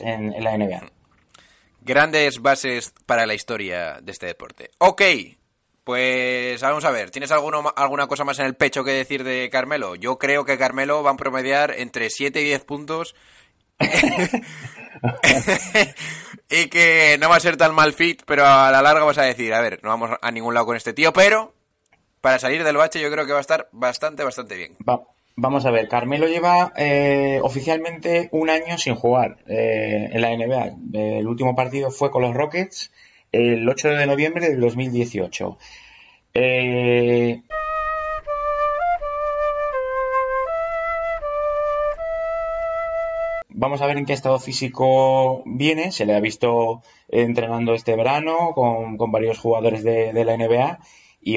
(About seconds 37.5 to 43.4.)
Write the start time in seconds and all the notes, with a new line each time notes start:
37.50 D#5
38.26 D5
38.78 F5
39.00 D5
39.72 C5
40.46 E5
41.20 D5
41.96 E5